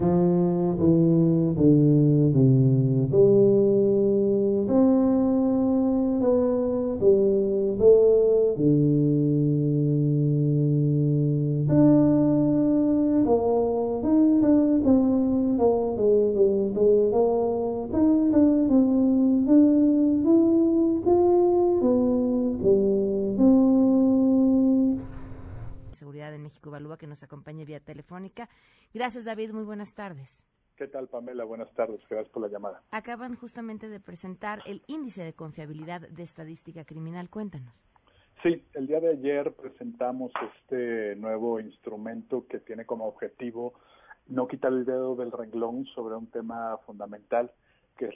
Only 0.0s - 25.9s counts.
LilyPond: \new Staff \with { instrumentName = "tuba" } { \time 4/4 \tempo 4 = 77 f4 e4 d4 c4 | g2 c'2 | b4 g4 a4 d4~ | d2. d'4~ |
d'4 ais4 dis'8 d'8 c'4 | ais8 gis8 g8 gis8 ais4 dis'8 d'8 | c'4 d'4 e'4 f'4 | b4 g4 c'2 | }